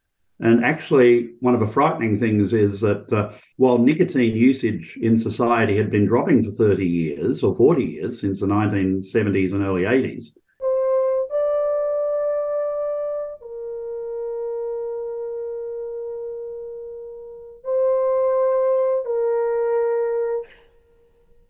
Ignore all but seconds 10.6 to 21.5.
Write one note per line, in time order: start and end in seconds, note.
10.60 11.30 C5
11.30 13.41 D5
13.41 17.63 A#4
17.63 19.04 C5
19.05 20.46 A#4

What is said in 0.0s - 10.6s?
And actually, one of the frightening things is that uh, while nicotine usage in society had been dropping for 30 years or 40 years since the 1970s and early 80s,